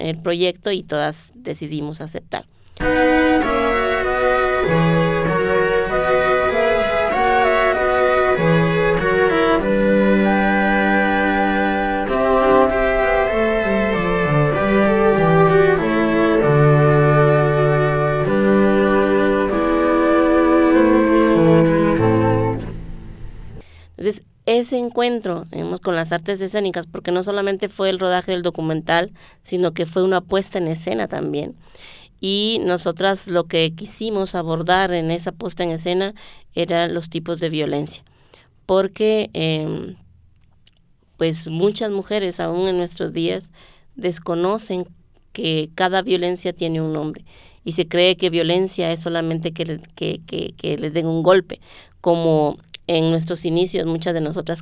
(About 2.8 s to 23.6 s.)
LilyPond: <<
  \new Staff \with { instrumentName = "flute" } { \time 4/4 \tempo 4 = 97 fis''4 e''4 dis''4 cis''4~ | cis''4 dis''4 e''4 fis''8 e''8 | dis''4 cis''2 b'4 | g''2. e''4~ |
e''2 d''2~ | d''4 cis''4 d''2~ | d''4 b'2 d''4~ | d''4 c''4 b'4 a'4 | }
  \new Staff \with { instrumentName = "viola" } { \time 4/4 b'4 cis''4 b'2 | ais'4 b'2 cis''4 | b'2 ais'4 b'4~ | b'2. g'4 |
c''2. b'8 a'8 | g'4 a'2.~ | a'4 g'2 e'4~ | e'1 | }
  \new Staff \with { instrumentName = "cello" } { \time 4/4 dis'4 cis'8 fis'4. gis'4 | fis'2 gis'4 fis'4~ | fis'4 gis'4 fis'8 e'8 d'4~ | d'2. c'4 |
g'4 a'2 g'4~ | g'8 fis'8 e'4 fis'2~ | fis'4 d'2 b4~ | b4. a4 gis8 c'4 | }
  \new Staff \with { instrumentName = "double bass" } { \time 4/4 b4 ais4 b4 e4 | fis4 b4 ais8 gis8 ais4 | b4 e4 fis4 g4~ | g2. c'8 d'8 |
c'8 b8 a8 g8 f8 d8 g4 | e4 a4 d2~ | d4 g2 gis4~ | gis4 a4 e4 a,4 | }
>>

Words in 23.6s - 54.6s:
Entonces, ese encuentro con las artes escénicas, porque no solamente fue el rodaje del documental, sino que fue una puesta en escena también. Y nosotras lo que quisimos abordar en esa puesta en escena eran los tipos de violencia porque em, pues muchas mujeres aún en nuestros días desconocen que cada violencia tiene un nombre y se cree que violencia es solamente que, que, que, que les den un golpe, como en nuestros inicios muchas de nosotras